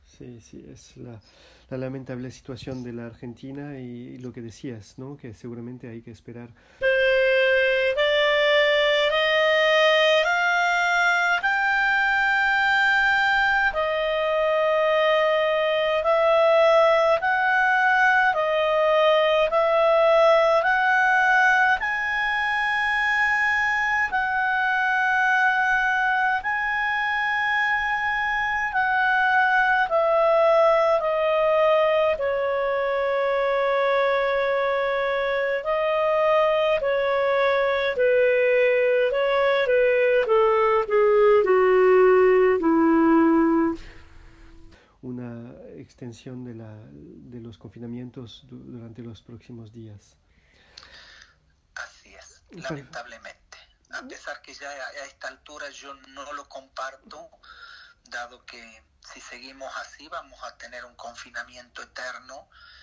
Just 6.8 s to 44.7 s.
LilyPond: \new Staff \with { instrumentName = "clarinet" } { \time 4/4 \tempo 4 = 52 c''4 d''4 dis''4 f''4 | g''2 dis''2 | e''4 fis''4 dis''4 e''4 | fis''4 gis''2 fis''4~ |
fis''4 gis''2 fis''4 | e''4 dis''4 cis''2~ | cis''4 dis''4 cis''4 b'4 | cis''8 b'8 a'8 gis'8 fis'4 e'4 | }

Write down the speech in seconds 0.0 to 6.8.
Sí, sí, es la, lamentable situación de la Argentina y lo que decías, ¿no? que seguramente hay que esperar